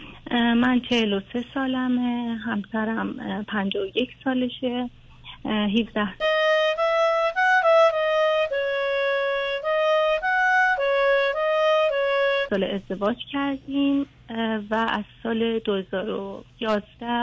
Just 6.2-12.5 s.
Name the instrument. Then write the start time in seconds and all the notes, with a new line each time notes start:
clarinet
6.20 D#5
6.76 E5
7.34 F#5
7.63 E5
7.91 D#5
8.50 C#5
9.62 D#5
10.21 F#5
10.77 C#5
11.34 D#5
11.90 C#5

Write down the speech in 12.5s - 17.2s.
سال ازدواج کردیم و از سال 2011